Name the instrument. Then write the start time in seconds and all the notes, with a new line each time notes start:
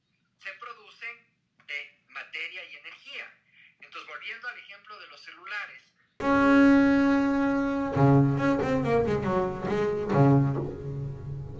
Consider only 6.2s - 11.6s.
double bass
6.20 C#4
7.95 C#3
8.37 C#4
8.62 C4
8.83 A#3
9.06 G#3
9.23 F#3
9.68 G#3
10.13 C#3